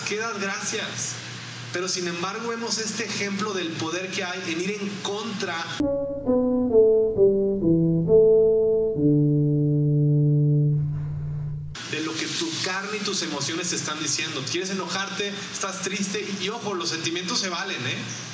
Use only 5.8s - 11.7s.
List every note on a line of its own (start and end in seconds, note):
5.80 6.25 C#4
6.26 6.70 B3
6.70 7.14 A3
7.16 7.60 G3
7.61 8.06 E3
8.07 8.95 A3
8.95 10.74 D3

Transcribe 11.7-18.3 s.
de lo que tu carne y tus emociones te están diciendo. ¿Quieres enojarte? ¿Estás triste? Y, ojo, los sentimientos se valen, ¿eh?